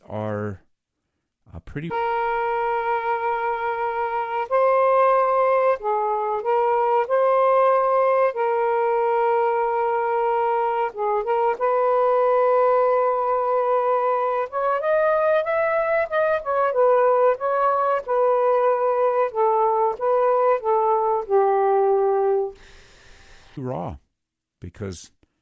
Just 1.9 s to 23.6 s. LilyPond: \new Staff \with { instrumentName = "saxophone" } { \time 4/4 \tempo 4 = 93 ais'1 | c''2 gis'4 ais'4 | c''2 ais'2~ | ais'2 gis'8 ais'8 b'4~ |
b'2.~ b'8 cis''8 | dis''4 e''4 dis''8 cis''8 b'4 | cis''4 b'2 a'4 | b'4 a'4 g'2 | }